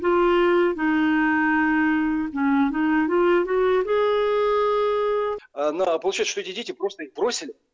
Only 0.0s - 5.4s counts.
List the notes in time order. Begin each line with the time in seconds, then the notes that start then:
0.00 F4
0.74 D#4
2.32 C#4
2.70 D#4
3.07 F4
3.45 F#4
3.84 G#4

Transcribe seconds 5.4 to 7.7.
а, но получается, что эти дети просто их бросили,